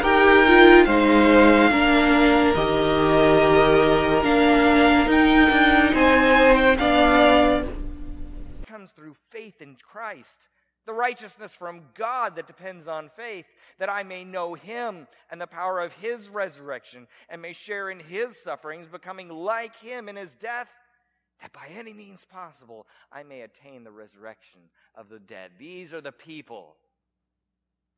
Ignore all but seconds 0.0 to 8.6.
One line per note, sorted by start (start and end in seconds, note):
0.00 0.86 D#4
0.00 0.45 G4
0.00 0.85 A#4
0.00 0.84 G5
0.47 0.88 F4
0.84 1.70 G#3
0.84 1.71 D#4
0.84 1.70 C5
0.84 2.53 F5
1.70 2.55 A#3
1.70 2.55 D4
1.70 5.92 A#4
2.54 4.23 D#3
2.54 4.23 G4
2.54 4.23 D#5
4.23 5.07 A#3
4.23 5.06 D4
4.23 5.08 F5
5.06 6.75 D#4
5.06 5.49 D#4
5.06 5.94 G5
5.50 5.92 D4
5.92 6.78 C4
5.92 6.77 C5
5.92 6.54 G#5
6.54 6.76 G5
6.78 7.65 B3
6.78 7.63 D4
6.78 7.64 D5
6.78 7.62 F5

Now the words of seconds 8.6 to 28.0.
comes through faith in Christ the righteousness from God that depends on faith, that I may know him and the power of his resurrection and may share in his sufferings, becoming like him in his death, that by any means possible I may attain the resurrection of the dead. These are the people.